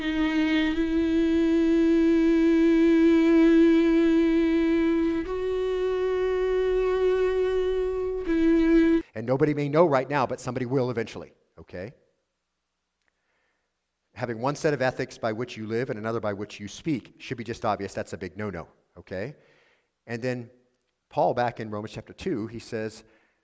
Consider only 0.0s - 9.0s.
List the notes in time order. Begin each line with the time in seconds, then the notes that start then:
0.00 D#4
0.75 E4
5.25 F#4
8.26 E4